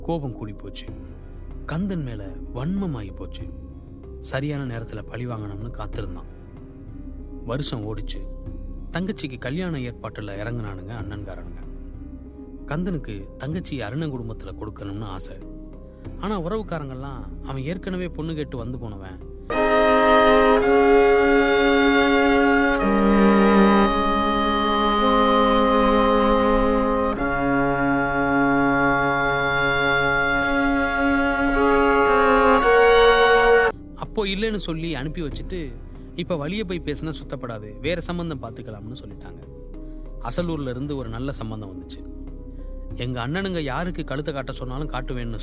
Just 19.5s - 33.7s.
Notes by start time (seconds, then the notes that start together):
19.50 C4 D#4 G#4 D#5
20.61 C#4 F5
22.78 G3 A#4 D#5
23.89 G#3 G#4
24.97 C4
27.16 C#3 C#4 F5
30.42 C#4
31.52 G#4 C#5
32.07 C4
32.60 A#3 A#4 F#5